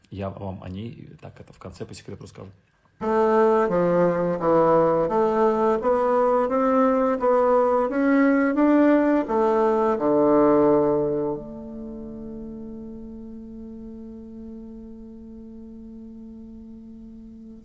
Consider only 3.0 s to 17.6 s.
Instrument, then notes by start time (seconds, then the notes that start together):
bassoon
3.01 A3
3.68 F3
4.39 E3
5.08 A3
5.81 B3
6.48 C4
7.19 B3
7.89 C#4
8.55 D4
9.28 A3
9.98 D3
11.36 A3